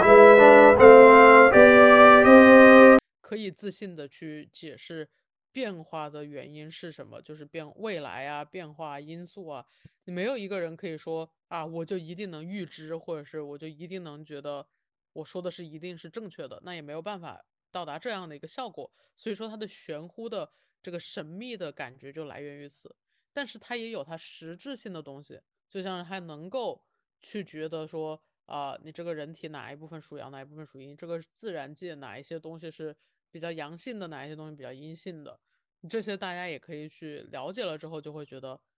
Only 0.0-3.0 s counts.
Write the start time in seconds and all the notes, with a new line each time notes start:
0.00 G#3 E4 B4 E5
0.37 D4
0.77 A3 C4 C5 F5
1.50 B3 G4 D5
2.23 C4 C5 D#5